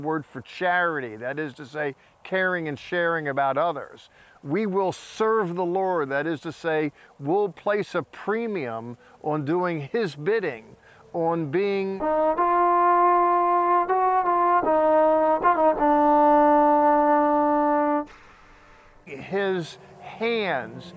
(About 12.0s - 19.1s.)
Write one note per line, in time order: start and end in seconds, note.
12.00 12.36 D#4
12.36 13.88 F4
13.88 14.25 F#4
14.25 14.63 F4
14.64 15.40 D#4
15.43 15.55 F4
15.55 15.74 D#4
15.78 18.06 D4